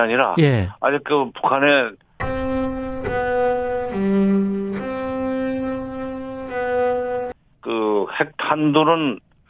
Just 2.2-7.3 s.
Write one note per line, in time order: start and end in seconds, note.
2.20 3.05 C4
3.06 3.91 B3
3.91 4.77 G3
4.79 6.49 C4
6.49 7.32 B3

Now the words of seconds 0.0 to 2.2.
아니라, 예. 아직 그 북한의